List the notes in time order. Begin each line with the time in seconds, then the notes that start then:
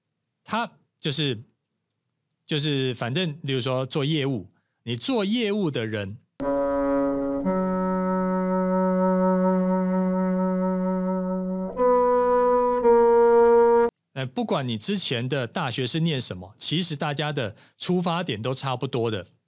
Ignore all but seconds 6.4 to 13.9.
6.40 C#3
7.43 F#3
11.75 B3
12.82 A#3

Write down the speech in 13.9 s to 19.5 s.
呃，不管你之前的大学是念什么，其实大家的出发点都差不多的，